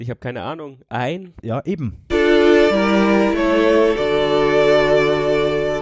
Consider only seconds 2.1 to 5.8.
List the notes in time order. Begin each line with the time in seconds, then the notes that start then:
2.10 D4 F4 A4 D5
2.70 G3 E4 A#4
3.32 A3 A4 C#5
3.95 D3 F#4 D5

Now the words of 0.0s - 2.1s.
Ich habe keine Ahnung. Ein? Ja, eben,